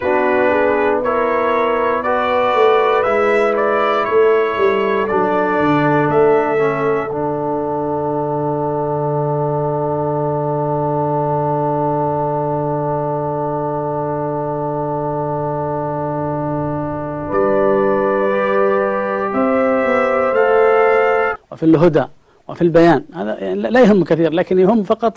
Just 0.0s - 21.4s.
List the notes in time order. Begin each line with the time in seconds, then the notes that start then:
0.00 B3 D4 F#4 B4
0.49 G#4
1.03 E4 A#4 C#5
2.02 F#4 B4 D5
2.53 A3
3.02 G#3 E4 E5
3.56 D5
4.04 A3 A4 C#5
4.57 G3
5.07 F#3 D4 D5
5.59 D3
6.08 A3 E5
6.58 C#4
7.09 D3 D4 F#5
17.27 G3 B4 D5
18.31 G4
19.33 C4 C5 E5
19.84 B3
20.32 A3 A4 F5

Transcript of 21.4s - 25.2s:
وفي الهدى وفي البيان. هذا يعني لا يهم كثير لكن يهم فقط